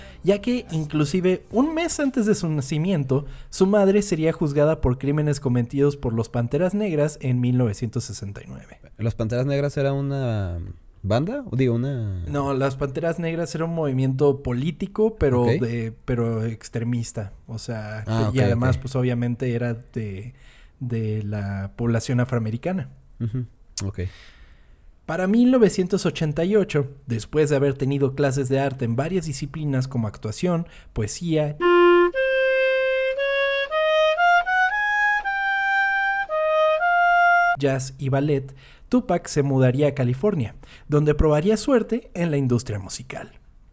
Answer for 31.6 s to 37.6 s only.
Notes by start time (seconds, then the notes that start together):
31.60 F4
32.13 C5
33.16 C#5
33.69 D#5
34.16 F5
34.45 F#5
34.70 G#5
35.23 G5
36.28 D#5
36.79 F5